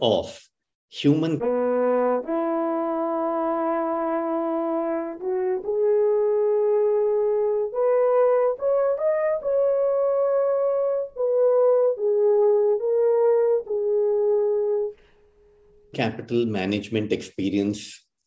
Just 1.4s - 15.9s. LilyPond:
\new Staff \with { instrumentName = "horn" } { \time 4/4 \tempo 4 = 142 b2 e'2~ | e'1~ | e'4 fis'4 gis'2~ | gis'2. b'4~ |
b'4 cis''4 dis''4 cis''4~ | cis''2. b'4~ | b'4 gis'2 ais'4~ | ais'4 gis'2. | }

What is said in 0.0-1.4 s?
of human